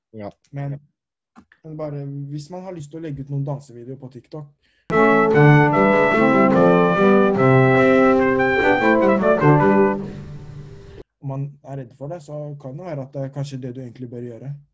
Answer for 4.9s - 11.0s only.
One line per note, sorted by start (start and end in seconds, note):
4.90 5.32 A3
4.90 5.32 C#4
4.90 5.72 A4
4.90 5.31 E5
5.33 5.73 D3
5.33 6.16 D4
5.33 5.71 F#5
5.71 5.91 G3
5.71 6.12 B4
5.71 6.53 E5
5.91 6.11 G#3
6.12 6.31 A3
6.12 6.96 C4
6.12 6.53 E4
6.31 6.51 G3
6.53 6.95 F3
6.53 6.94 A4
6.53 7.35 D5
6.94 7.35 G3
6.94 7.35 B3
6.94 8.78 G4
7.35 7.76 C3
7.35 8.57 C4
7.35 8.18 E5
7.77 8.58 C4
8.18 8.38 C5
8.38 8.99 G5
8.59 8.80 B3
8.59 8.79 D4
8.79 9.00 A3
8.79 9.18 E4
8.79 9.20 C5
9.00 9.18 G3
9.00 9.07 F#5
9.07 9.18 E5
9.18 9.38 F#3
9.18 9.39 A3
9.18 9.39 D5
9.39 9.59 D3
9.39 10.02 D4
9.39 9.59 F#4
9.39 9.59 C5
9.59 10.00 G3
9.59 10.00 G4
9.59 9.99 B4